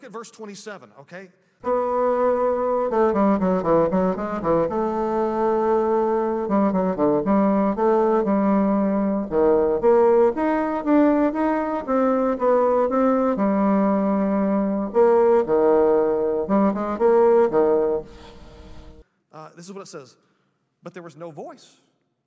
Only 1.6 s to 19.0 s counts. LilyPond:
\new Staff \with { instrumentName = "bassoon" } { \time 4/4 \tempo 4 = 117 b2~ b8 a8 g8 fis8 | e8 fis8 gis8 e8 a2~ | a4. g8 fis8 d8 g4 | a4 g2 dis4 |
ais4 dis'4 d'4 dis'4 | c'4 b4 c'4 g4~ | g2 ais4 dis4~ | dis4 g8 gis8 ais4 dis4 | }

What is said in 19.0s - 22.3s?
Uh, this is what it says But there was no voice,